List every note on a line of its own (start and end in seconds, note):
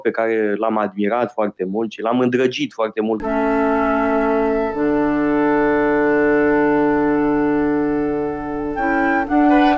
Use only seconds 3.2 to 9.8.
3.20 4.71 A3
3.20 4.73 C#4
3.20 9.48 A4
3.20 4.73 E5
4.73 8.76 D3
4.73 8.76 D4
4.73 8.74 F#5
8.74 9.26 C#4
8.74 9.25 E4
8.74 9.25 G5
9.25 9.75 D4
9.25 9.78 D4
9.25 9.78 F#5
9.48 9.74 B4